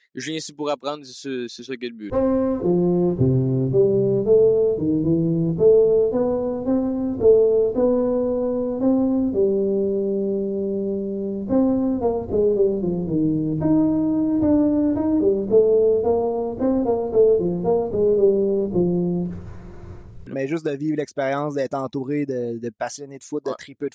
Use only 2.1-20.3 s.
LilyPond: \new Staff \with { instrumentName = "tuba" } { \time 4/4 \tempo 4 = 112 c'4 f4 c4 g4 | a4 dis8 e4 a4 b8~ | b8 c'4 a4 b4.~ | b8 c'4 g2~ g8~ |
g4. c'4 ais8 gis8 g8 | f8 dis4 dis'4. d'4 | dis'8 g8 a4 ais4 c'8 ais8 | a8 f8 ais8 gis8 g4 f4 | }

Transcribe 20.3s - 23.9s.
là. Mais juste de vivre l'expérience, d'être entouré de, de passionnés de foot, de tripeux de